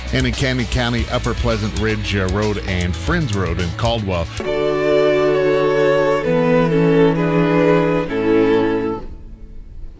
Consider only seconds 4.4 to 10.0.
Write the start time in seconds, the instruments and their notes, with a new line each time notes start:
4.40 cello D3, viola F#4, violin A4 D5
5.33 violin C#5
6.24 cello E3, viola B3, violin B4
6.69 viola C#4, violin A4
7.14 viola D4, violin G#4 B4
8.06 cello A2, viola C#4, violin E4 A4